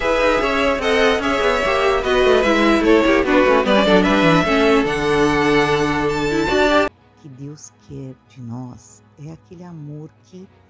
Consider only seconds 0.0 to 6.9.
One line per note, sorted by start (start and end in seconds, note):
0.00 0.20 E4
0.00 0.81 G#4
0.00 0.41 B4
0.00 0.81 E5
0.20 0.40 D#4
0.41 0.78 C#4
0.41 0.81 C#5
0.78 1.18 C4
0.78 1.21 A4
0.78 1.21 D#5
0.78 1.21 F#5
1.19 1.39 C#4
1.19 1.61 G#4
1.19 2.00 C#5
1.19 2.03 E5
1.40 1.61 B3
1.65 2.04 A#3
1.65 2.03 G4
2.00 2.23 B3
2.00 2.44 F#4
2.00 2.82 B4
2.00 2.42 D#5
2.23 2.44 A3
2.42 2.80 G#3
2.42 3.25 E4
2.42 2.83 E5
2.80 3.00 A3
2.80 3.04 A4
2.80 3.24 C#5
3.06 3.23 A#3
3.06 3.25 G4
3.23 3.43 B3
3.23 3.46 D4
3.23 3.65 F#4
3.23 3.65 B4
3.45 3.65 A3
3.45 3.64 C#4
3.64 3.85 G3
3.64 3.74 B3
3.64 3.85 B4
3.64 4.02 D5
3.74 3.84 C#4
3.85 4.06 F#3
3.85 4.46 D4
3.85 4.03 A4
4.02 4.23 G3
4.02 4.43 B4
4.02 4.83 E5
4.23 4.43 E3
4.44 4.84 A3
4.44 4.84 C#4
4.44 6.47 A4
4.84 6.47 D3
4.84 6.26 D4
4.84 6.08 F#5
6.08 6.88 A5
6.30 6.47 E4
6.47 6.88 D4
6.47 6.67 F#4
6.47 6.88 D5
6.68 6.88 G4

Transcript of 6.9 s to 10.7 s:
que Deus quer de nós é aquele amor que